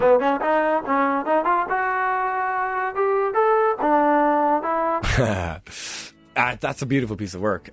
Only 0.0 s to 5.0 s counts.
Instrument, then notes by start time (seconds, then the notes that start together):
trombone
0.00 B3
0.19 C#4
0.41 D#4
0.85 C#4
1.25 D#4
1.45 F4
1.69 F#4
2.95 G4
3.34 A4
3.81 D4
4.62 E4